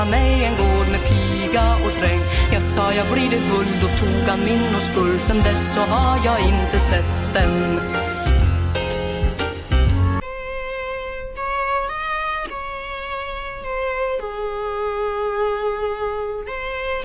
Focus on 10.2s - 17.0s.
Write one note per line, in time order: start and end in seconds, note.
10.21 11.35 C5
11.36 11.89 C#5
11.89 12.46 D#5
12.50 13.63 C#5
13.63 14.19 C5
14.19 16.47 G#4
16.47 17.04 C5